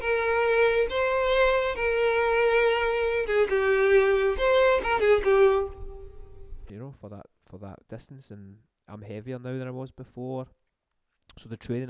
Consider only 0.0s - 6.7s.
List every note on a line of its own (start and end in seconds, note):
0.00 0.87 A#4
0.89 1.75 C5
1.75 3.25 A#4
3.25 3.47 G#4
3.49 4.36 G4
4.37 4.81 C5
4.83 5.00 A#4
5.00 5.22 G#4
5.24 5.67 G4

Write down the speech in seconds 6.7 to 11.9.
you know, for that for that distance, and I'm heavier now than I was before. So the training